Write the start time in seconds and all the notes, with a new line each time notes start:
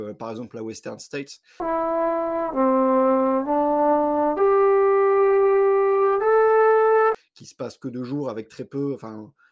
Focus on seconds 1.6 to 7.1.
1.60 E4
2.52 C4
3.45 D4
4.36 G4
6.20 A4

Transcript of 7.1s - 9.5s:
qui se passe que deux jours avec très peu, enfin,